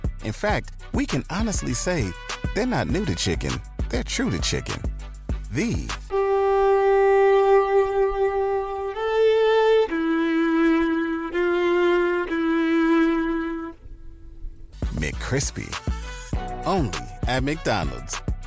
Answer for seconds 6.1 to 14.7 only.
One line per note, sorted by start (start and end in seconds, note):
6.10 8.94 G4
8.94 9.89 A4
9.89 11.32 E4
11.32 12.27 F4
12.29 13.72 E4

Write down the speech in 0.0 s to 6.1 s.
In fact, we can honestly say they're not new to chicken, they're true to chicken. The